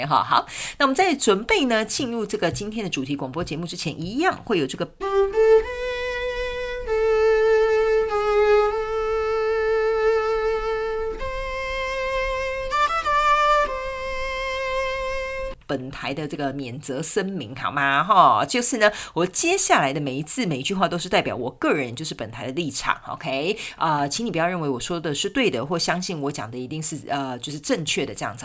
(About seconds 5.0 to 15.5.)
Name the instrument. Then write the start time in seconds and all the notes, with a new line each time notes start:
viola
5.00 G4
5.33 A4
5.64 B4
6.86 A4
8.09 G#4
8.71 A4
11.19 C5
12.71 D5
12.88 E5
13.04 D5
13.67 C5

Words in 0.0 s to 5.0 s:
哈，好。那我们在准备呢进入这个今天的主题广播节目之前，一样会有这个。